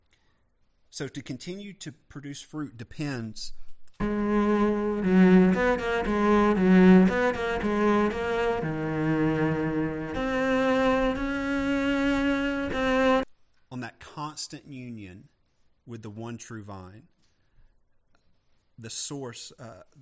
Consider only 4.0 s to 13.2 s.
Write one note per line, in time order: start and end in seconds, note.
4.00 5.02 G#3
5.02 5.54 F#3
5.54 5.79 B3
5.79 6.04 A#3
6.06 6.56 G#3
6.56 7.07 F#3
7.08 7.34 B3
7.34 7.60 A#3
7.62 8.11 G#3
8.11 8.62 A#3
8.62 10.14 D#3
10.14 11.16 C4
11.16 12.69 C#4
12.72 13.23 C4